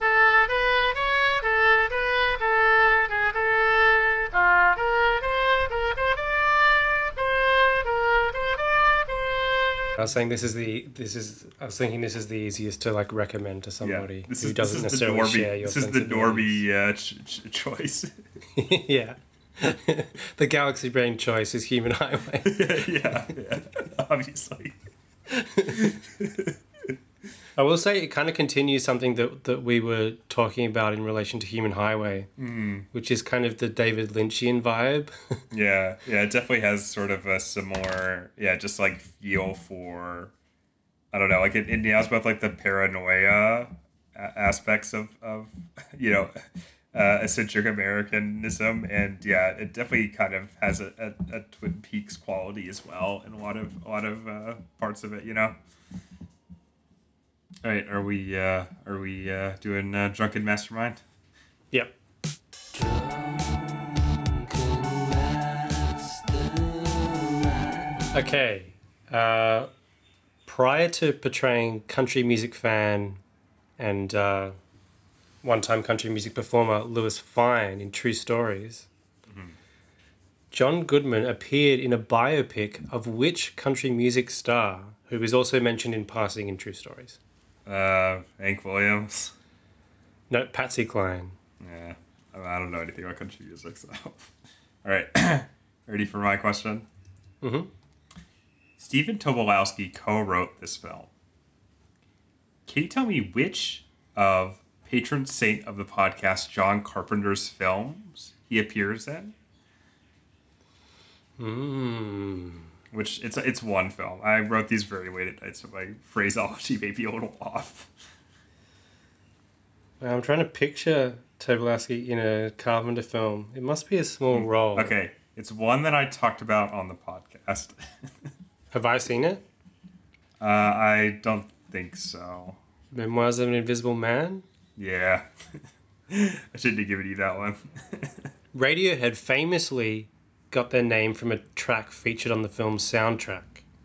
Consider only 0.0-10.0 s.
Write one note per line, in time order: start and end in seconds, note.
0.00 0.48 A4
0.48 0.94 B4
0.94 1.42 C#5
1.42 1.89 A4
1.90 2.38 B4
2.40 3.09 A4
3.09 3.33 G#4
3.34 4.29 A4
4.32 4.76 F4
4.76 5.21 A#4
5.21 5.69 C5
5.70 5.94 A#4
5.96 6.16 C5
6.16 7.11 D5
7.16 7.84 C5
7.84 8.32 A#4
8.33 8.57 C5
8.57 9.05 D5
9.08 9.97 C5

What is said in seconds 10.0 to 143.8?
I was saying this is the this is I was thinking this is the easiest to like recommend to somebody this who is, doesn't this is necessarily normie, share your This is the normie uh, ch- ch- choice. yeah. the Galaxy Brain choice is Human Highway. yeah, yeah, obviously. I will say it kind of continues something that, that we were talking about in relation to Human Highway, Mm. which is kind of the David Lynchian vibe. Yeah, yeah, it definitely has sort of a similar, yeah, just like feel for, I don't know, like it, it nails both like the paranoia aspects of, of you know, uh, eccentric Americanism, and yeah, it definitely kind of has a, a, a Twin Peaks quality as well in a lot of a lot of uh, parts of it, you know. All right, are we uh, are we uh, doing uh, Drunken Mastermind? yep. Okay. Uh, prior to portraying country music fan and uh, one time country music performer Louis Fyne in True Stories, John Goodman appeared in a biopic of which country music star who is also mentioned in passing in True Stories? Uh, Hank Williams. No, Patsy Cline. Yeah, I don't know anything about country music, so. All right, ready for my question? Mhm. Stephen Tobolowsky co-wrote this film. Can you tell me which of patron saint of the podcast John Carpenter's films he appears in? Mm. Which it's it's one film. I wrote these very late at night, so my phraseology may be a little off. I'm trying to picture Tobolowsky in a Carpenter film. It must be a small role. Okay, it's one that I talked about on the podcast. Have I seen it? uh, I don't think so. Memoirs of an Invisible Man? Yeah. I shouldn't have given you that one. Radiohead famously got their name from a track featured on the film's soundtrack.